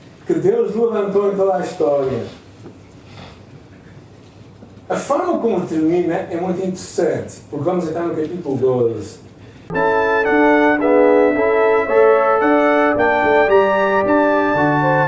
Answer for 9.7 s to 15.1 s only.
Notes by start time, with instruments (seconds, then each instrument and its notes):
9.70 tuba C#4, trombone E4, horn A4, trumpet A5
10.23 trombone D4, tuba D4, trumpet F#5
10.78 trombone B3, horn G#4, trumpet E5
11.34 tuba C#4, trombone E4, horn A4
11.86 tuba A3, trombone A4, horn C#5
12.40 tuba D4, horn D5, trumpet F#5
12.96 tuba A#3, trombone D4, trumpet G5
13.23 tuba A3
13.47 tuba G3, trombone G4, trumpet A#5
14.05 tuba D4, trumpet A5
14.54 tuba D3, trombone F#4
14.81 horn C5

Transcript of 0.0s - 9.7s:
que Deus levantou em toda a história. A forma como termina é muito interessante, porque vamos entrar no capítulo 12